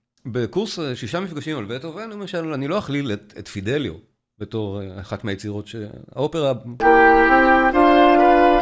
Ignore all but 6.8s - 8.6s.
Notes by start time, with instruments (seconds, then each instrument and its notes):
6.80 bassoon A#3, clarinet E4, oboe G4, flute G5
7.28 bassoon C4
7.71 bassoon D4, clarinet F4, oboe C5, flute F5
8.18 oboe B4